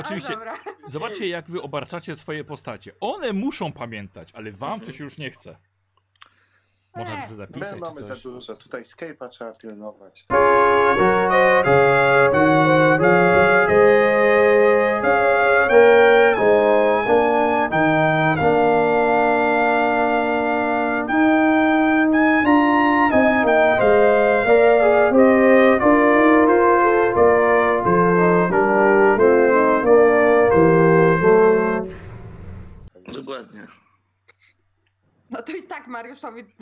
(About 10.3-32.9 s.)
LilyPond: <<
  \new Staff \with { instrumentName = "trumpet" } { \time 4/4 \tempo 4 = 89 cis''4. dis''8 f''4 fis''4 | f''4 dis''2 f''4 | g''4 gis''2 g''4 | f''1 |
g''4. gis''8 ais''4 gis''8 g''8 | f''2 dis''4 d''4 | c''4 d''4 c''4 ais'4 | c''4 d''4 c''2 | }
  \new Staff \with { instrumentName = "horn" } { \time 4/4 gis'4 ais'8 c''8 cis''4. c''8 | cis''4 c''2 cis''4~ | cis''4 c''4 ais'2~ | ais'1~ |
ais'2. dis''4~ | dis''4 d''4 c''4 ais'4~ | ais'8 a'8 ais'4 a'4 g'4 | f'8 dis'8 d'4 g'4 a'4 | }
  \new Staff \with { instrumentName = "trombone" } { \time 4/4 f'4 fis'4 gis'4 fis'4 | gis'1 | ais'4 dis'4 d'4 dis'4 | d'1 |
dis'2 f'4 dis'4 | c''4 ais'8 gis'8 g'4 f'4~ | f'2~ f'8 dis'8 d'4 | c'4 ais2 a4 | }
  \new Staff \with { instrumentName = "tuba" } { \time 4/4 cis'4 fis4 cis4 dis4 | f8 fis8 gis2 cis'4 | ais4 gis4 ais4 dis4 | ais1 |
dis'2 d'4 c'8 ais8 | gis4 ais4 c'4 d'8 dis'8 | f'4 ais4 f4 g4 | a4 ais4 e4 fis4 | }
>>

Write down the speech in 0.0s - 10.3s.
Oczywiście. Ale dobra. Zobaczcie, jak wy obarczacie swoje postacie. One muszą pamiętać, ale wam to się już nie chce. Można to sobie My zapisać mamy za dużo. Tutaj Skype'a trzeba pilnować.